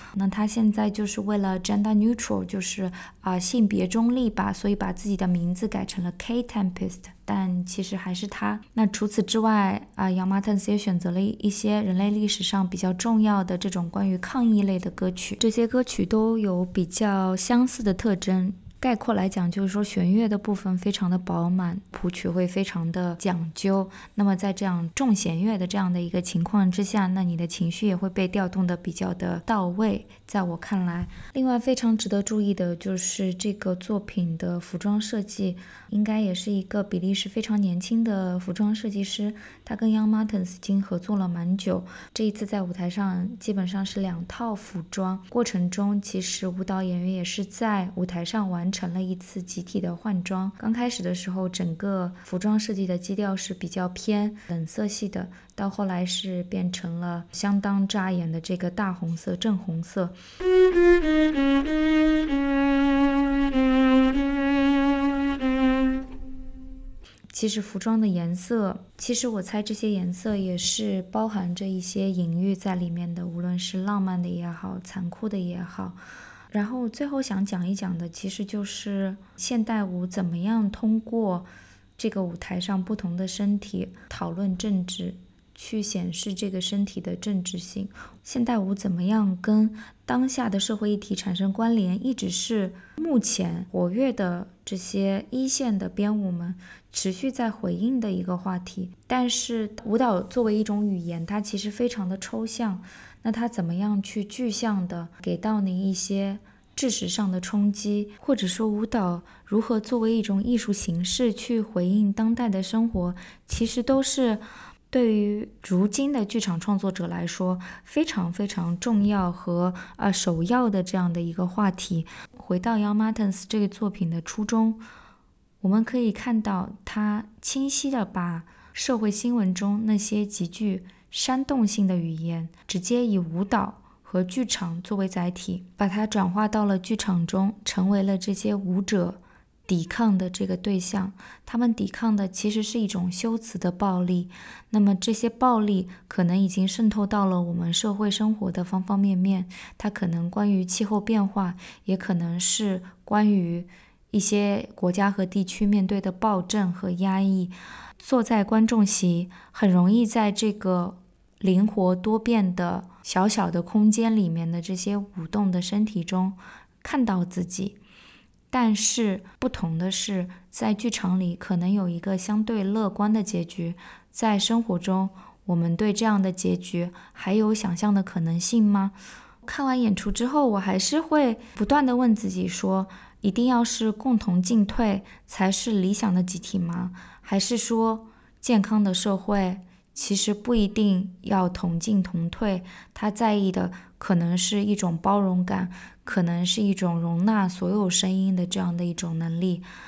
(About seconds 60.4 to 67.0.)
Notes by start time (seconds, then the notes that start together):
60.40 F#4
60.73 F4
61.01 D#4
61.33 C#4
61.64 D#4
62.28 C#4
63.52 C4
64.13 C#4
65.39 C4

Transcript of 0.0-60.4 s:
那他现在就是为了 gender neutral，就是 啊性别中立吧，所以把自己的名字改成了 K Tempest，但其实还是他。那除此之外啊，Young Martins 也选择了一些人类历史上比较重要的这种关于抗议类的歌曲，这些歌曲都有比较相似的特征。概括来讲，就是说弦乐的部分非常的饱满，谱曲会非常的讲究。那么在这样重弦乐的这样的一个情况之下，那你的情绪也会被调动的比较的到位。在我看来，另外非常值得注意的就是这个作品的服装设计，应该也是一个比利时非常年轻的服装设计师，他跟 Young Martins 已经合作了蛮久。这一次在舞台上基本上是两套服装，过程中其实舞蹈演员也是在舞台上完。完成了一次集体的换装。刚开始的时候，整个服装设计的基调是比较偏冷色系的，到后来是变成了相当扎眼的这个大红色、正红色。